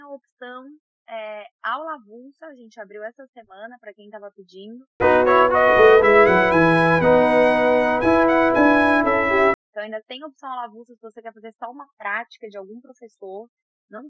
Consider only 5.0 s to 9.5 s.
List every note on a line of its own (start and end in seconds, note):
5.00 5.72 B3
5.00 5.26 D#4
5.00 5.50 F#4
5.00 5.25 B4
5.25 5.49 E4
5.25 5.50 C#5
5.49 6.00 F#4
5.49 9.03 B4
5.49 6.02 D#5
5.77 6.01 A3
6.01 6.26 G#3
6.01 7.02 E4
6.01 6.26 E5
6.26 6.51 F#3
6.26 6.51 F#5
6.51 7.00 E3
6.51 7.01 G#5
7.00 8.01 B3
7.00 8.04 D#4
7.00 8.00 F#5
8.00 8.53 E4
8.00 9.54 E4
8.00 8.26 G#5
8.27 8.53 F#5
8.54 9.03 D4
8.54 9.04 G#5
9.03 9.54 C#4
9.03 9.28 A4
9.03 9.54 E5
9.29 9.54 G4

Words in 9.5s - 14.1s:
Então ainda tem opção aula avulsa se você quer fazer só uma prática de algum professor. Não